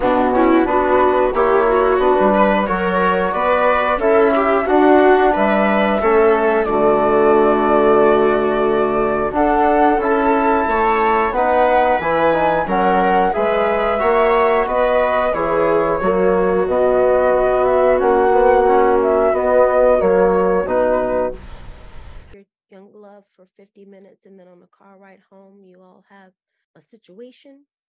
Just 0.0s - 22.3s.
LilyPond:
<<
  \new Staff \with { instrumentName = "flute" } { \time 4/4 \tempo 4 = 90 fis'4 b'4 cis''4 b'4 | cis''4 d''4 e''4 fis''4 | e''2 d''2~ | d''2 fis''4 a''4~ |
a''4 fis''4 gis''4 fis''4 | e''2 dis''4 cis''4~ | cis''4 dis''4. e''8 fis''4~ | fis''8 e''8 dis''4 cis''4 b'4 | }
  \new Staff \with { instrumentName = "viola" } { \time 4/4 d'8 e'8 fis'4 g'8 fis'4 b'8 | ais'4 b'4 a'8 g'8 fis'4 | b'4 a'4 fis'2~ | fis'2 a'2 |
cis''4 b'2 ais'4 | b'4 cis''4 b'4 gis'4 | fis'1~ | fis'1 | }
  \new Staff \with { instrumentName = "trombone" } { \time 4/4 b8 cis'8 d'4 e'4 d'4 | fis'2 e'4 d'4~ | d'4 cis'4 a2~ | a2 d'4 e'4~ |
e'4 dis'4 e'8 dis'8 cis'4 | gis'4 fis'2 e'4 | ais4 b2 cis'8 b8 | cis'4 b4 ais4 dis'4 | }
  \new Staff \with { instrumentName = "bassoon" } { \time 4/4 b,4 b4 ais4 b16 g8. | fis4 b4 cis'4 d'4 | g4 a4 d2~ | d2 d'4 cis'4 |
a4 b4 e4 fis4 | gis4 ais4 b4 e4 | fis4 b,4 b4 ais4~ | ais4 b4 fis4 b,4 | }
>>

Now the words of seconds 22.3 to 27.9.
your young love for 50 minutes and then on the car ride home, you all have a situation